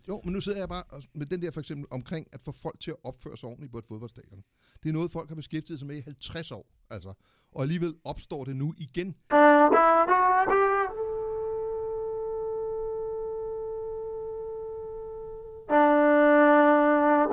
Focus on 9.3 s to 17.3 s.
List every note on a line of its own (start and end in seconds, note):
9.31 9.71 D4
9.73 10.08 E4
10.08 10.48 F#4
10.49 10.89 G4
10.89 15.69 A4
15.69 17.29 D4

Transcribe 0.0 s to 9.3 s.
Jo, men nu sidder jeg bare med den der for eksempel omkring at få folk til at opføre sig ordentligt på et fodboldstadion. Det er noget, folk har beskæftiget sig med i 50 år, altså. Og alligevel opstår det nu igen.